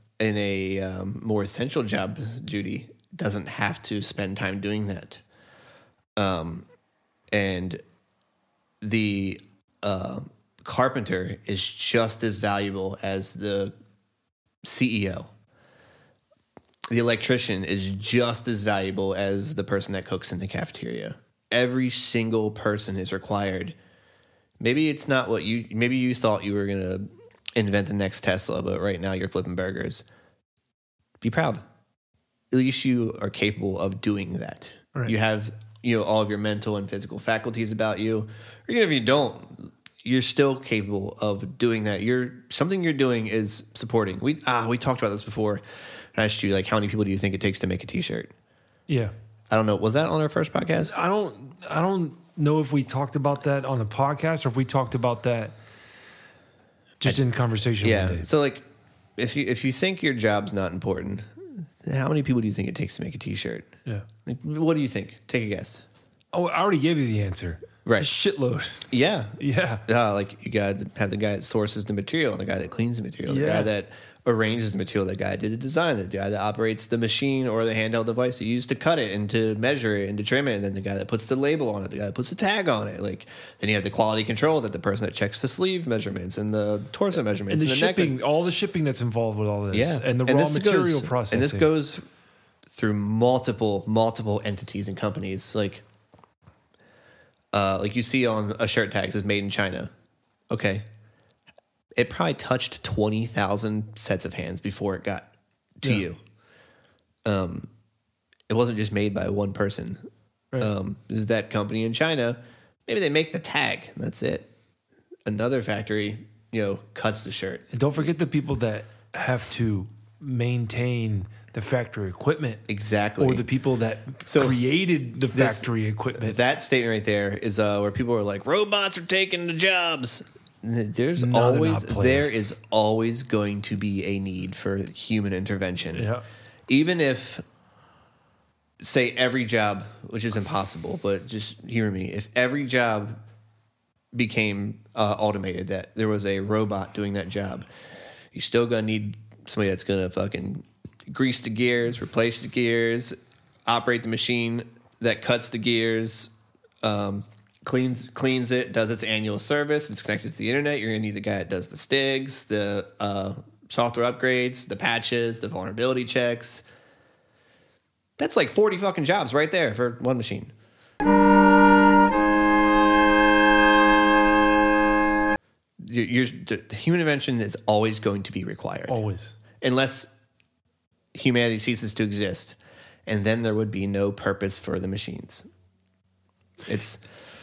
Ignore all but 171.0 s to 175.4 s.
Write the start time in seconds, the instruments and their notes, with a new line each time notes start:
171.00 bassoon G3, clarinet D4, oboe A#4, flute A#5
172.09 bassoon G#3, clarinet D#4, oboe C5, flute G#5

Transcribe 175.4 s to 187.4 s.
You're, you're, the human intervention is always going to be required Always. unless humanity ceases to exist, and then there would be no purpose for the machines. It's